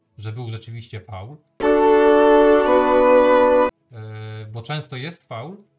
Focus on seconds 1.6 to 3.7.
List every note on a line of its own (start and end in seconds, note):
1.60 2.64 D4
1.60 3.69 D4
1.60 3.69 F#4
1.60 2.65 A4
2.64 3.69 B3
2.64 3.69 B4